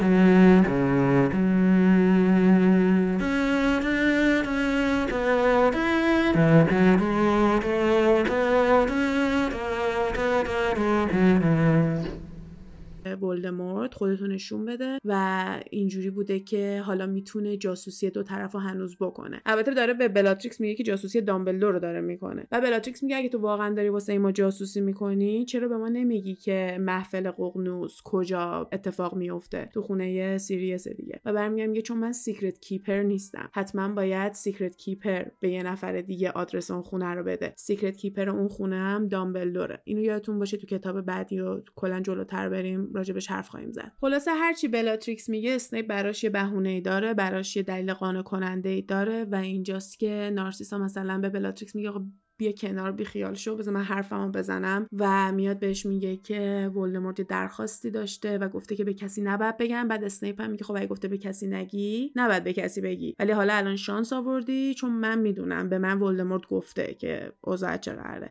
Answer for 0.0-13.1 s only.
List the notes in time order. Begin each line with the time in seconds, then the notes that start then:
0.00 F#3
0.67 C#3
1.32 F#3
3.20 C#4
3.82 D4
4.44 C#4
5.10 B3
5.72 E4
6.34 E3
6.70 F#3
6.98 G#3
7.62 A3
8.28 B3
8.88 C#4
9.51 A#3
10.15 B3
10.46 A#3
10.76 G#3
11.11 F#3
11.41 E3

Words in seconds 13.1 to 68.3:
ولدمورت خودتو نشون بده و اینجوری بوده که حالا می‌تونه جاسوسی دو طرف هنوز بکنه. البته داره به بلاتریکس میگه که جاسوسی دامبلدور رو داره می‌کنه. و بلاتریکس میگه اگه تو واقعا داری واسه ما جاسوسی می‌کنی چرا به ما نمیگی که محفل ققنوس کجا اتفاق میفته تو خونه سیریوس دیگه. و برمیگرده میگه چون من secret keeper نیستم حتما باید secret keeper به یه نفر دیگه آدرس اون خونه رو بده. secret keeper اون خونه هم دامبلدوره اینو یادتون باشه تو کتاب بعدی و کلا جلوتر بریم راجبش حرف خواهیم زد. خلاصه هرچی بلاتریکس میگه اسنیپ براش یه بهونه داره براش یه دلیل قانع کننده ای داره و اینجاست که نارسیسا مثلا به بلاتریکس میگه بیا کنار بی خیال شو بذار من حرفمو بزنم. و میاد بهش میگه که ولدمورت درخواستی داشته و گفته که به کسی نباید بگم. بعد اسنیپ هم میگه خب اگه گفته به کسی نگی نباید به کسی بگی. ولی حالا الان شانس آوردی چون من می‌دونم به من ولدمورت گفته که اوضاع چقدره